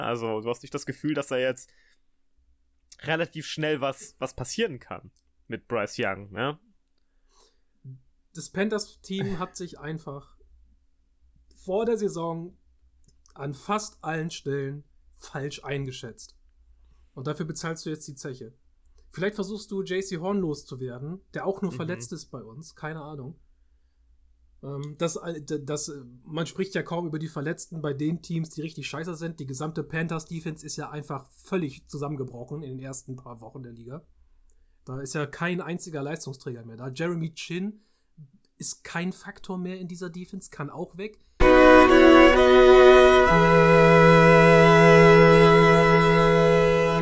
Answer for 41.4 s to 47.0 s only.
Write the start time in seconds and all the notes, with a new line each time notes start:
41.40 B3 D#4 F#4 B4
41.88 E4 C#5
42.32 F#4 B4 D#5
43.25 E3 G#4 E5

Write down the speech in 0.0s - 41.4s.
Also, du hast nicht das Gefühl, dass da jetzt relativ schnell was, was passieren kann mit Bryce Young, ne? Das Panthers-Team hat sich einfach vor der Saison an fast allen Stellen falsch eingeschätzt. Und dafür bezahlst du jetzt die Zeche. Vielleicht versuchst du JC Horn loszuwerden, der auch nur mhm. verletzt ist bei uns, keine Ahnung. Ähm, das, äh, das, man spricht ja kaum über die Verletzten bei den Teams, die richtig scheiße sind. Die gesamte Panthers-Defense ist ja einfach völlig zusammengebrochen in den ersten paar Wochen der Liga. Da ist ja kein einziger Leistungsträger mehr da. Jeremy Chin ist kein Faktor mehr in dieser Defense, kann auch weg.